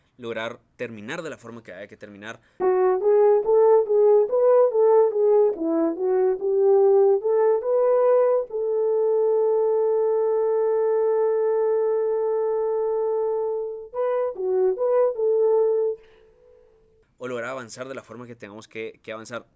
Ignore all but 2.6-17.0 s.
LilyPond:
\new Staff \with { instrumentName = "horn" } { \time 4/4 \tempo 4 = 143 fis'4 gis'4 a'4 gis'4 | b'4 a'4 gis'4 e'4 | fis'4 g'2 a'4 | b'2 a'2~ |
a'1~ | a'1~ | a'2. b'4 | fis'4 b'4 a'2 | }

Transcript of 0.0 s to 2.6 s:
lograr terminar de la forma que hay que terminar,